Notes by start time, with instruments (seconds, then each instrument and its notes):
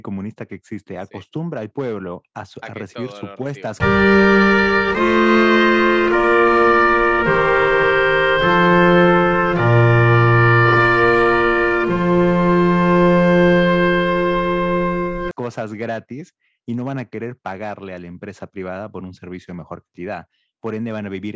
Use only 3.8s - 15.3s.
3.80 double bass G3, clarinet G4, trumpet A#4, oboe D5
4.94 double bass A3, clarinet F4, trumpet C5, oboe D#5
6.11 double bass A#3, trumpet A#4, oboe D5
7.25 double bass D#3, clarinet G4, oboe C5
8.42 double bass F3, clarinet F4, trumpet A4
9.56 double bass A#2, trumpet A#4, oboe D5
10.74 double bass A#3
11.87 double bass F3, trumpet A4, oboe C5